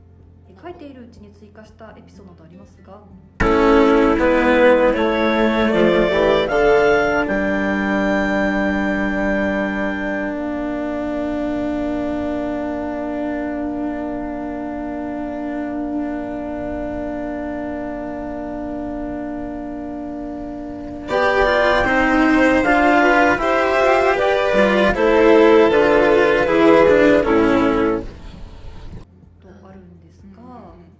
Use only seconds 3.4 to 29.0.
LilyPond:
<<
  \new Staff \with { instrumentName = "clarinet" } { \time 4/4 \tempo 4 = 78 a'4 b'4 cis''4 d''4 | f''4 g''2.~ | g''4 f''2.~ | f''1~ |
f''1~ | f''2. g''4~ | g''4 f''4 e''4 d''4 | c''4 b'2 a'4 | }
  \new Staff \with { instrumentName = "violin" } { \time 4/4 e'2. f'8 g'8 | a'4 ais'2.~ | ais'1~ | ais'1~ |
ais'1~ | ais'2. d''4 | c''4. b'8 c''4 b'4 | a'2 gis'4 e'4 | }
  \new Staff \with { instrumentName = "cello" } { \time 4/4 cis'4 b4 a2 | d'1~ | d'1~ | d'1~ |
d'1~ | d'2. g'8 f'8 | dis'4 f'4 g'4. f'8 | e'4 f'4 e'8 d'8 cis'4 | }
  \new Staff \with { instrumentName = "bassoon" } { \time 4/4 a4 gis4 a4 f8 e8 | d4 g2.~ | g4 ais2.~ | ais1~ |
ais1~ | ais2. b4 | c'4 d'4 e'8 f'8 g'8 g8 | a4 d4 e4 a,4 | }
>>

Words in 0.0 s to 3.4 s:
えー書いているうちに追加したエピソードなどありますが